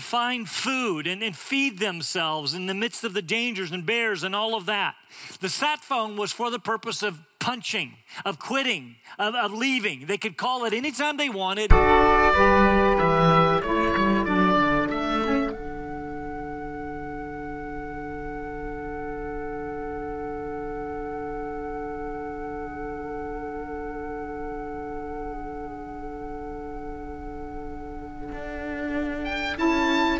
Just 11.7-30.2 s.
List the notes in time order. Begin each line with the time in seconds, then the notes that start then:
11.70 D4 F#4 A4 D5
12.33 G3 G4 B4
12.98 E3 E5
13.61 A3 E4 A4 C#5
13.94 G3
14.24 F#3 D4 D5
14.56 D3
14.90 A3 E5
15.24 C#4
15.51 D3 D4 F#5
28.32 D4
29.24 G5
29.56 C#4 E4 A5